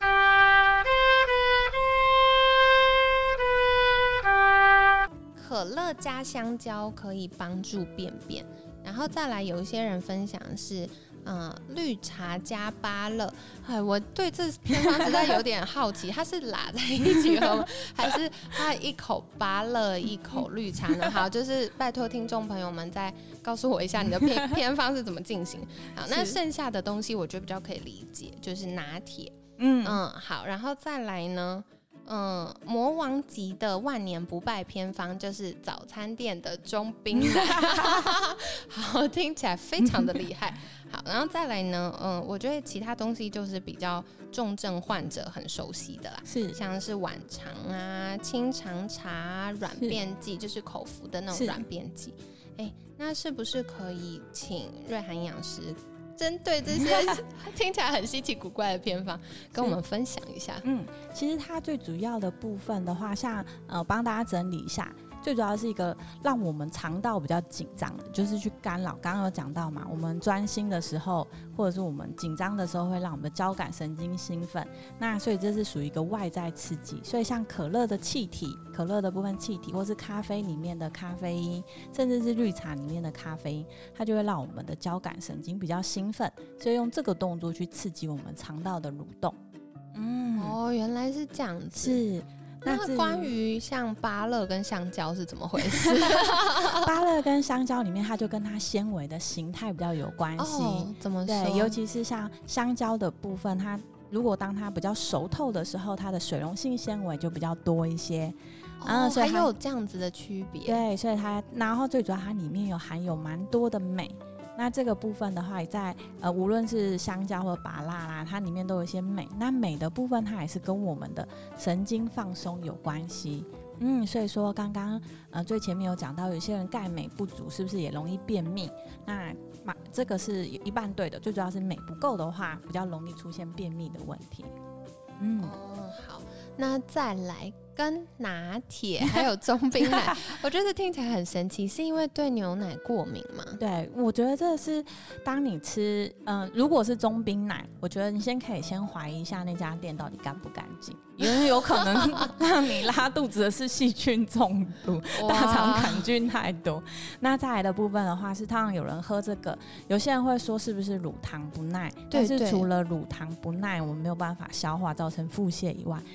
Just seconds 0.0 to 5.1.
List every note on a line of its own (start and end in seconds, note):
0.01 0.85 G4
0.85 1.27 C5
1.27 1.69 B4
1.72 3.38 C5
3.38 4.22 B4
4.23 5.07 G4